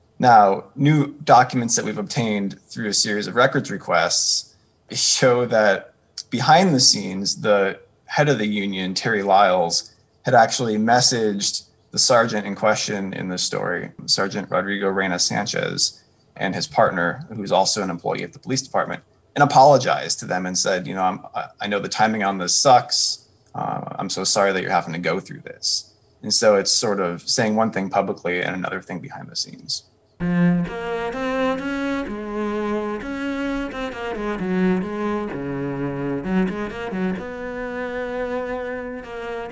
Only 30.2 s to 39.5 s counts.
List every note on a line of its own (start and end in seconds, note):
30.20 30.64 F3
30.68 31.13 A#3
31.13 31.58 C4
31.58 32.05 C#4
32.07 33.00 G#3
33.01 33.71 C#4
33.72 33.92 C4
33.92 34.15 A#3
34.15 34.38 G#3
34.39 34.82 F#3
34.82 35.28 G#3
35.33 36.24 C#3
36.24 36.47 F#3
36.49 36.70 G#3
36.70 36.91 A#3
36.91 37.14 F#3
37.19 39.03 B3
39.03 39.50 A#3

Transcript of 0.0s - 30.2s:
Now, new documents that we've obtained through a series of records requests show that behind the scenes, the head of the union, Terry Lyles, had actually messaged the sergeant in question in this story, Sergeant Rodrigo Reyna Sanchez, and his partner, who's also an employee at the police department, and apologized to them and said, you know, I'm, i know the timing on this sucks. Uh, I'm so sorry that you're having to go through this. And so it's sort of saying one thing publicly and another thing behind the scenes.